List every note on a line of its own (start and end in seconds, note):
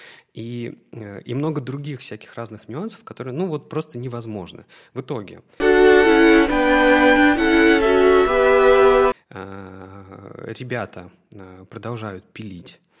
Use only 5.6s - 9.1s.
5.60 6.05 D4
5.60 6.04 F#4
5.60 6.47 A4
5.60 6.48 F#5
6.04 6.49 C#4
6.04 6.47 E4
6.47 7.16 B3
6.47 7.35 D4
6.47 7.36 B4
6.47 7.37 G5
7.16 7.36 D4
7.36 8.24 C#4
7.36 7.80 E4
7.36 8.26 A4
7.36 7.80 F#5
7.80 8.27 F#4
7.80 9.12 E5
8.25 9.12 B3
8.25 9.12 G4
8.25 9.12 B4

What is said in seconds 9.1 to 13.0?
ребята продолжают пилить